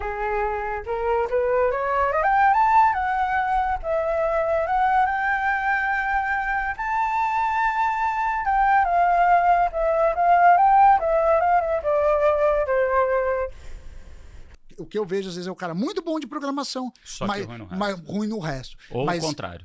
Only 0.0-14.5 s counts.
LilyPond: \new Staff \with { instrumentName = "flute" } { \time 4/4 \tempo 4 = 142 gis'2 ais'4 b'4 | cis''4 dis''16 g''8. a''4 fis''4~ | fis''4 e''2 fis''4 | g''1 |
a''1 | g''4 f''2 e''4 | f''4 g''4 e''4 f''8 e''8 | d''2 c''2 | }